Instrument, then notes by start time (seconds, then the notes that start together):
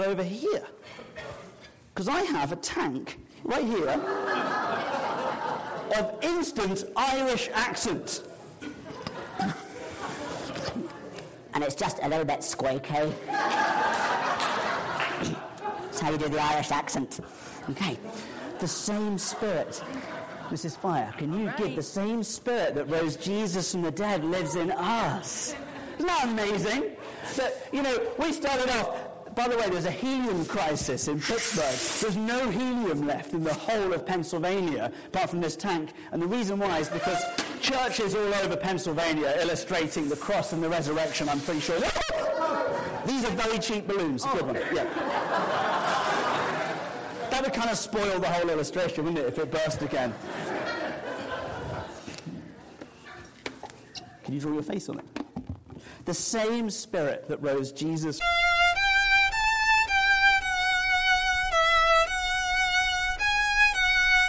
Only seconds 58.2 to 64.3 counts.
violin
58.20 F5
58.75 G5
59.31 A5
59.87 G5
60.41 F#5
61.51 E5
62.07 F#5
63.19 G#5
63.73 F#5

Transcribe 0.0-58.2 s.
over here. Because I have a tank right here of instant Irish accent. and it's just a little bit squeaky how you do the Irish accent. Okay. The same spirit. Mrs. Fire, can you right. give the same spirit that rose Jesus from the dead lives in us? Isn't that amazing? That, you know, we started off, by the way, there's a helium crisis in Pittsburgh. There's no helium left in the whole of Pennsylvania apart from this tank. And the reason why is because churches all over Pennsylvania illustrating the cross and the resurrection, I'm pretty sure. These are very cheap balloons. Good one. Oh. Yeah that would kind of spoil the whole illustration, wouldn't it, if it burst again? Can you draw your face on it? The same spirit that rose Jesus